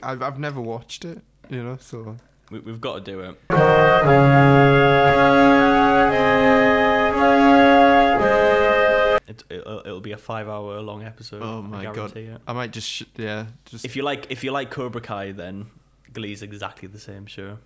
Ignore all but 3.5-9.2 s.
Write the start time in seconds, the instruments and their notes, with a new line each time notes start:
3.50 double bass D#3, trombone F#4, clarinet C5, flute D#5
4.04 double bass C#3, trombone G#4, clarinet C#5, flute F5
5.10 double bass C#4
5.58 flute F#5
6.09 double bass C4, clarinet D#5, flute G#5
7.11 double bass C#4, clarinet C#5
7.19 flute F5
8.18 double bass G#3, clarinet C5, flute D#5